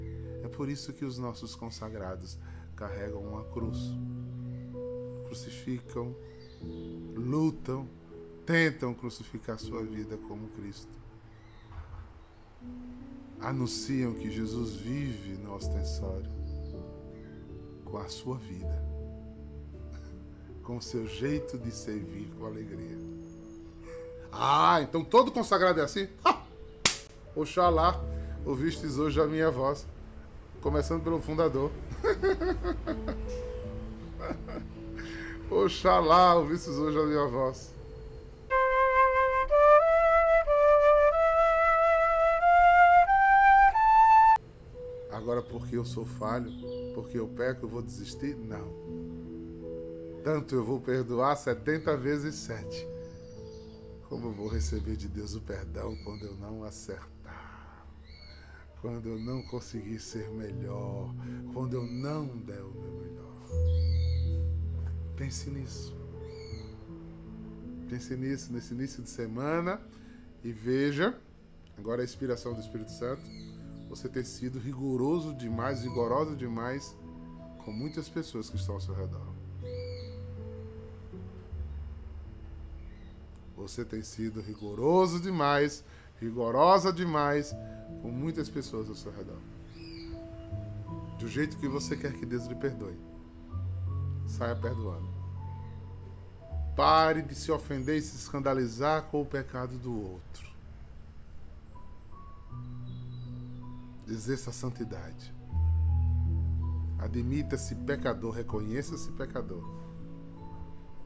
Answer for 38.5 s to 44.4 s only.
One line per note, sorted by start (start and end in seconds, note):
38.50 39.47 C5
39.50 39.79 D5
39.79 40.44 E5
40.46 41.11 D5
41.11 42.40 E5
42.40 43.05 F5
43.06 43.71 G5
43.73 44.36 A5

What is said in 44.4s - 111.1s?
Agora, porque eu sou falho, porque eu peco, eu vou desistir? Não. Tanto eu vou perdoar 70 vezes 7, como vou receber de Deus o perdão quando eu não acertar, quando eu não conseguir ser melhor, quando eu não der o meu melhor. Pense nisso. Pense nisso nesse início de semana e veja, agora a inspiração do Espírito Santo, você ter sido rigoroso demais, rigoroso demais com muitas pessoas que estão ao seu redor. Você tem sido rigoroso demais, rigorosa demais com muitas pessoas ao seu redor. Do jeito que você quer que Deus lhe perdoe saia perdoando. Pare de se ofender e se escandalizar com o pecado do outro. Exerça a santidade. Admita-se pecador, reconheça-se pecador.